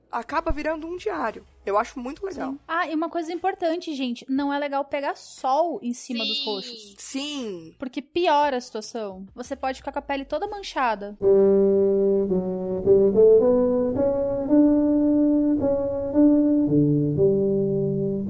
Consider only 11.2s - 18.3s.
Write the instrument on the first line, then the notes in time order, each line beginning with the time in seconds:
tuba
11.21 G3
12.28 F#3
12.85 G3
13.14 A3
13.40 B3
13.95 C#4
14.48 D4
15.60 C#4
16.13 D4
16.67 D3
17.16 G3